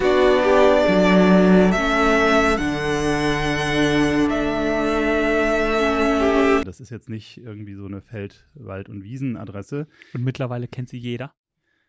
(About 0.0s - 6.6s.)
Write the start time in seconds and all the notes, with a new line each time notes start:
0.00 B3 D4 F#4 D5
0.43 G4
0.84 F#3 A4
1.71 A3 C#4 E5
2.57 D3 D4 F#5
4.29 A3 E5
5.78 C#4
6.19 G4